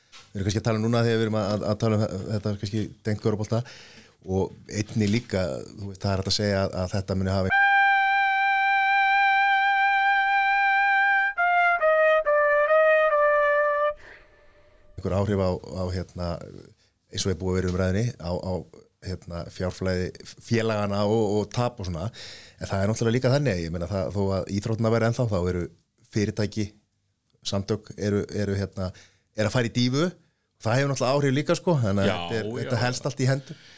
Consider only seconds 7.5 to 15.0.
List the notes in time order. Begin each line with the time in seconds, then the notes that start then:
7.50 G5
11.36 F5
11.80 D#5
12.25 D5
12.67 D#5
13.10 D5